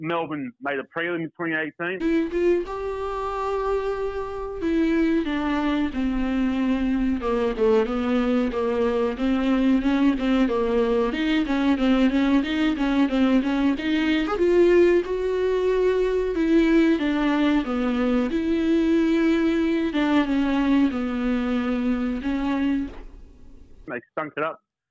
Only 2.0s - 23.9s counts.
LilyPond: \new Staff \with { instrumentName = "viola" } { \time 4/4 \tempo 4 = 92 e'8 f'8 g'2. | e'4 d'4 c'2 | ais8 a8 b4 ais4 c'4 | cis'8 c'8 ais4 dis'8 cis'8 c'8 cis'8 |
dis'8 cis'8 c'8 cis'8 dis'8. gis'16 f'4 | fis'2 e'4 d'4 | b4 e'2~ e'8 d'8 | cis'4 b2 cis'4 | }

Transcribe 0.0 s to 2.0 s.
Melbourne made a prelim in 2018.